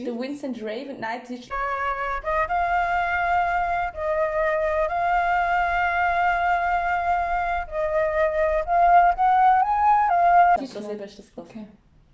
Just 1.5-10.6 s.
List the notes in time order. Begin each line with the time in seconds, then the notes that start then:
1.50 C#5
2.23 D#5
2.47 F5
3.93 D#5
4.88 F5
7.67 D#5
8.65 F5
9.14 F#5
9.62 G#5
10.09 F5